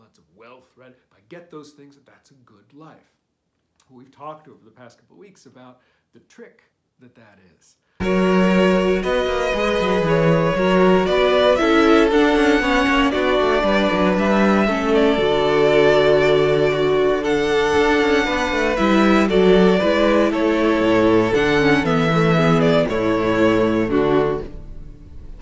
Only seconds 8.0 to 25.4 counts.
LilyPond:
<<
  \new Staff \with { instrumentName = "violin" } { \time 4/4 \tempo 4 = 117 cis''2 dis''2 | cis''2 d''4 e''4 | fis''2 d''2 | e''4. d''2~ d''8~ |
d''2 fis''2~ | fis''4 e''4 d''2 | cis''2 fis''4 e''4~ | e''8 d''8 cis''2 fis'4 | }
  \new Staff \with { instrumentName = "violin" } { \time 4/4 ais'2 b'2~ | b'4 ais'4 b'4 a'4~ | a'4 cis''4 fis'4 b'4~ | b'4 a'2.~ |
a'4 fis'4 a'2 | b'2 a'4 b'4 | a'1 | gis'4 e'2 d'4 | }
  \new Staff \with { instrumentName = "viola" } { \time 4/4 fis'2. gis'4~ | gis'4 fis'2 e'4 | d'4 cis'4 d'2~ | d'4 cis'4 fis'2~ |
fis'2 d'2~ | d'4 e'4 fis'4 e'4~ | e'2 d'8 cis'8 b8 a8 | b4 a2. | }
  \new Staff \with { instrumentName = "cello" } { \time 4/4 fis2 b8 ais8 gis8 fis8 | e4 fis4 b4 cis'4 | d'8 cis'8 b8 ais8 b8 a8 g8 fis8 | g4 a4 d2~ |
d2. d'8 cis'8 | b8 a8 g4 fis4 gis4 | a4 a,4 d4 e4~ | e4 a,2 d4 | }
>>